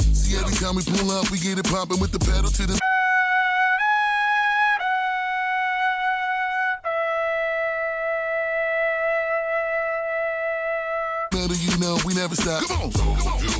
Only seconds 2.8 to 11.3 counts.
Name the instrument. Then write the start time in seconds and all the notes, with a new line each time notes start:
trumpet
2.80 F#5
3.78 G#5
4.79 F#5
6.84 E5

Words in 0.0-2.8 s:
See, every time we pull up, we get it poppin' with the pedal to the